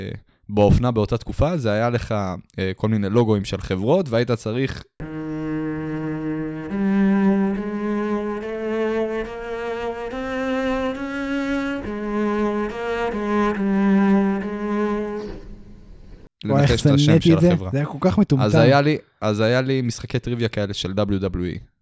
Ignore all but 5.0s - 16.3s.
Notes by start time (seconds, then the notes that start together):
5.00 D#3
6.69 G3
7.56 G#3
8.42 A3
9.25 A#3
10.11 C4
10.95 C#4
11.85 G#3
12.70 A#3
13.12 G#3
13.55 G3
14.41 G#3